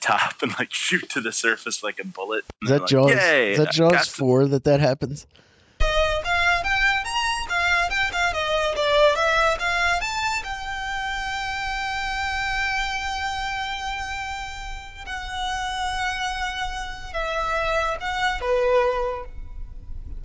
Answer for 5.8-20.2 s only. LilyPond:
\new Staff \with { instrumentName = "violin" } { \time 4/4 \tempo 4 = 143 dis''4 f''4 g''4 ais''4 | f''4 g''8 f''8 dis''4 d''4 | e''4 f''4 a''4 g''4~ | g''1~ |
g''1~ | g''2 fis''2~ | fis''2. e''4~ | e''4 fis''4 b'2 | }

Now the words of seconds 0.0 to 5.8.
top and like shoot to the surface like a bullet. Is that like, Jaws? Is that Jaws four that that happens?